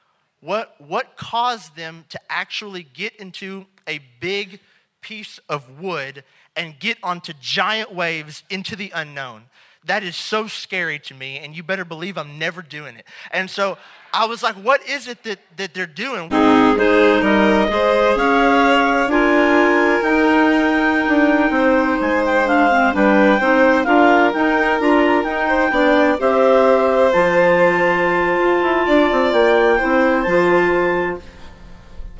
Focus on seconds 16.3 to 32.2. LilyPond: <<
  \new Staff \with { instrumentName = "clarinet" } { \time 4/4 \tempo 4 = 129 gis'4 c''4 dis''2 | f''2 gis''2 | g''1~ | g''16 gis''8 g''8 f''4 g''4.~ g''16~ |
g''16 f''4 g''4 ais''4 g''8.~ | g''4~ g''16 e''2 a''8.~ | a''1 | g''2 a''2 | }
  \new Staff \with { instrumentName = "violin" } { \time 4/4 dis'4 gis'4 ais'4 c''4 | cis''2 ais'2~ | ais'2.~ ais'16 c''8.~ | c''2~ c''16 b'4 c''8.~ |
c''16 ais'2.~ ais'8 c''16~ | c''16 d''4 c''2~ c''8.~ | c''2. d''4~ | d''4 c''2. | }
  \new Staff \with { instrumentName = "clarinet" } { \time 4/4 c'4 dis'2 gis'4~ | gis'2 f'2 | dis'1~ | dis'4~ dis'16 d'8 c'8 d'4 dis'8.~ |
dis'16 f'4 dis'4 f'4 dis'8.~ | dis'16 d'4 g'2 f'8.~ | f'1~ | f'4 e'4 f'2 | }
  \new Staff \with { instrumentName = "bassoon" } { \time 4/4 gis,4 gis4 g4 gis4 | cis'2 d'2 | dis'2~ dis'16 d'4 c'8.~ | c'16 gis2 g4 c'8.~ |
c'16 d'4 dis'4 d'4 dis'8.~ | dis'16 b4 c'2 f8.~ | f2 f'8 e'8 d'8 c'8 | ais4 c'4 f2 | }
>>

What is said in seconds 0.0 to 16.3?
What, what caused them to actually get into a big piece of wood and get onto giant waves into the unknown? That is so scary to me, and you better believe I'm never doing it. And so I was like, what is it that, that they're doing?